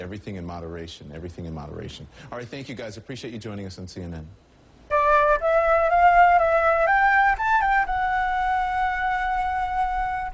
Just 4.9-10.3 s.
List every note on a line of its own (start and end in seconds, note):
4.90 5.39 D5
5.40 5.89 E5
5.89 6.38 F5
6.38 6.86 E5
6.86 7.35 G5
7.37 7.61 A5
7.61 7.85 G5
7.86 10.31 F#5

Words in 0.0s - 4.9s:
Everything in moderation. Everything in moderation. All right, thank you guys. Appreciate you joining us on CNN.